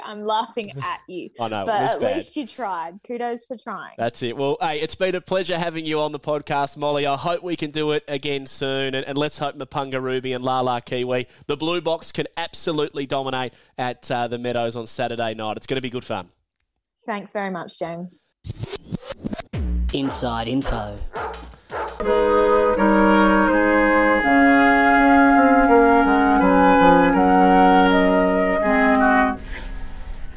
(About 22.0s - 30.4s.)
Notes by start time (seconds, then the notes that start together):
22.00 G#3 D#4 G#4 B4
22.76 G3 D#4 A#4 C#5
23.47 G#3 G#4 C5
24.21 C#3 C#4 F5
24.96 C#4
25.36 C4
25.68 A#3 A#4
26.05 G#3 F#5
26.39 F#3 B4 G#5
26.79 F3
27.12 F#3 A#4 F#5
27.89 D#5
28.61 G#3 C4 G#4
28.99 F#4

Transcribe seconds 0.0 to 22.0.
I'm laughing at you. I know, but at bad. least you tried. Kudos for trying. That's it. Well, hey, it's been a pleasure having you on the podcast, Molly. I hope we can do it again soon. And, and let's hope Mapunga Ruby and Lala Kiwi, the Blue Box, can absolutely dominate at uh, the Meadows on Saturday night. It's going to be good fun. Thanks very much, James. Inside info.